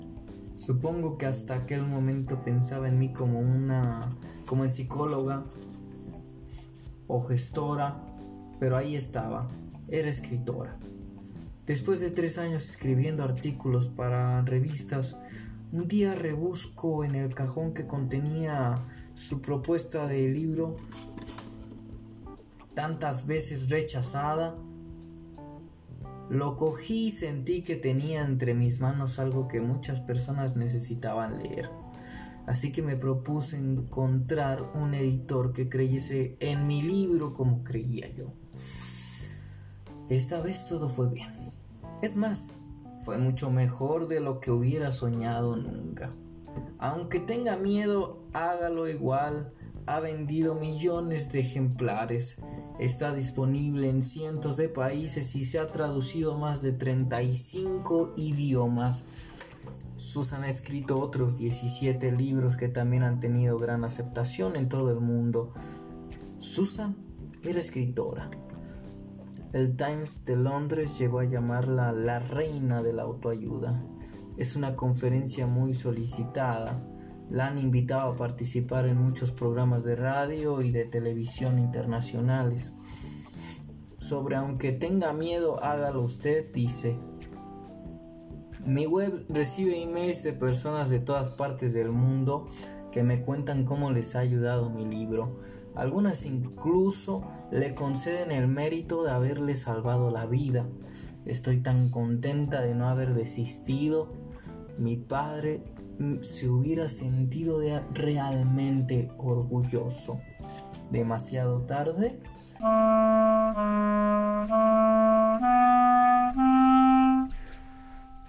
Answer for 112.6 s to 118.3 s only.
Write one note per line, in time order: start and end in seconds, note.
112.60 113.52 A3
113.52 114.46 G#3
114.47 115.39 A3
115.39 116.32 B3
116.33 117.27 C4